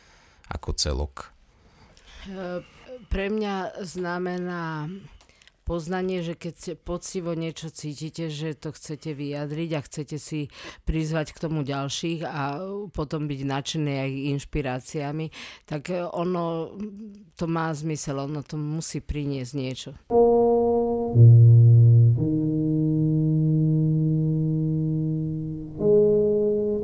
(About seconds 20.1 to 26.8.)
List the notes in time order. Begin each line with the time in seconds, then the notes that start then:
20.10 A#3
21.13 A#2
22.17 D#3
25.79 G#3